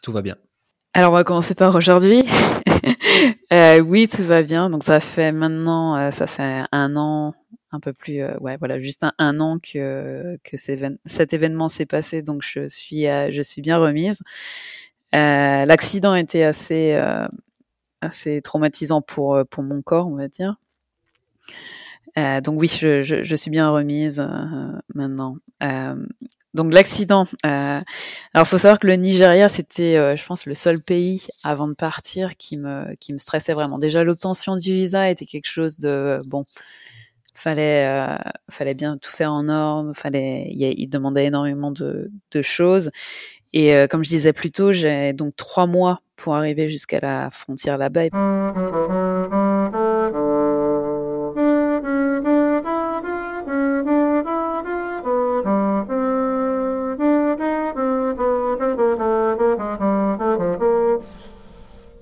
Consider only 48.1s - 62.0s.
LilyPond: \new Staff \with { instrumentName = "bassoon" } { \time 4/4 \tempo 4 = 149 g4 fis8 e8 fis4 g4 | a4 d2. | d'4~ d'16 cis'4 d'4 e'8.~ | e'16 f'4 cis'4 d'4 e'8.~ |
e'16 f'4 b4 g4 c'8.~ | c'2 d'4 dis'4 | c'4 b4 c'8 ais8 a4 | ais8 gis8 g4 a8 f8 ais4 | }